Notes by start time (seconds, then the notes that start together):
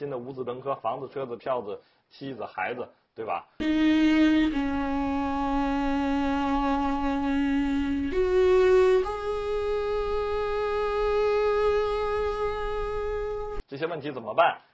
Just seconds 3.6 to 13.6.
3.60 D#4
4.52 C#4
8.12 F#4
9.04 G#4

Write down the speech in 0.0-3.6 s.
新的五子登科，房子、车子、票子、妻子、孩子，对吧？